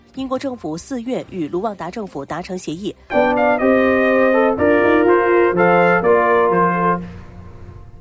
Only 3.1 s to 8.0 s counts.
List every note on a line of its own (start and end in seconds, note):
3.10 3.60 B3
3.10 3.60 D4
3.10 3.60 D5
3.10 3.34 G5
3.36 3.58 F5
3.58 4.57 C4
3.58 4.32 G4
3.58 4.57 C5
3.58 4.55 D#5
4.33 4.57 A4
4.57 4.81 D4
4.57 5.53 F4
4.57 5.54 A#4
4.57 5.06 D5
4.84 5.04 D#4
5.04 5.52 F4
5.04 5.56 C5
5.52 6.00 F3
5.52 6.04 A4
5.52 6.02 C5
5.52 6.02 F5
6.01 6.50 A#3
6.01 7.01 F4
6.01 6.74 A#4
6.01 6.51 D5
6.50 6.98 F3
6.50 7.00 C5
6.74 6.98 A4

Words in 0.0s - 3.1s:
英国政府四月与卢旺达政府达成协议，